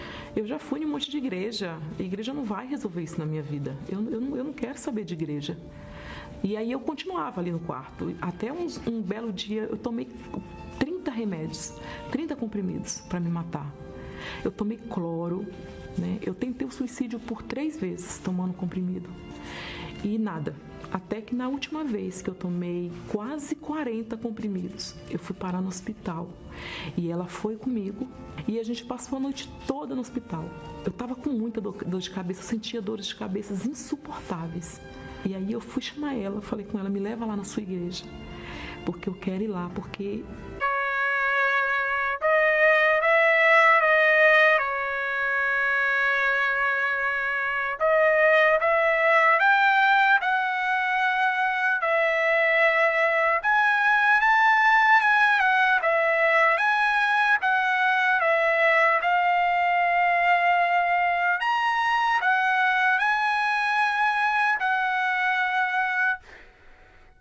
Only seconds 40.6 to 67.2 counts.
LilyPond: \new Staff \with { instrumentName = "trumpet" } { \time 4/4 \tempo 4 = 75 cis''2 dis''4 e''4 | dis''4 cis''2.~ | cis''4 dis''4 e''4 g''4 | fis''2 e''2 |
gis''4 a''4 gis''8 fis''8 e''4 | gis''4 fis''4 e''4 f''4~ | f''2 ais''4 fis''4 | gis''2 fis''2 | }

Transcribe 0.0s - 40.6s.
eu já fui em um monte de igreja. A igreja não vai resolver isso na minha vida. Eu, eu, não, eu não quero saber de igreja. E aí eu continuava ali no quarto. Até uns, um belo dia eu tomei 30 remédios, 30 comprimidos para me matar. Eu tomei cloro, né? Eu tentei o suicídio por três vezes tomando comprimido e nada. Até que na última vez que eu tomei quase 40 comprimidos, eu fui parar no hospital. E ela foi comigo e a gente passou a noite toda no hospital. Eu estava com muita dor, de cabeça, eu sentia dores de cabeça insuportáveis. E aí eu fui chamar ela, falei com ela, me leva lá na sua igreja, porque eu quero ir lá, porque